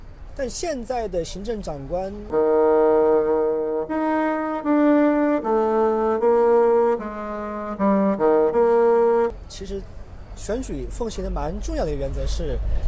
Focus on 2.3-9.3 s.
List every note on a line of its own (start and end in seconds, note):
2.30 3.86 D#3
3.88 4.63 D#4
4.63 5.41 D4
5.43 6.19 A3
6.19 6.97 A#3
6.98 7.76 G#3
7.78 8.17 G3
8.17 8.52 D#3
8.52 9.30 A#3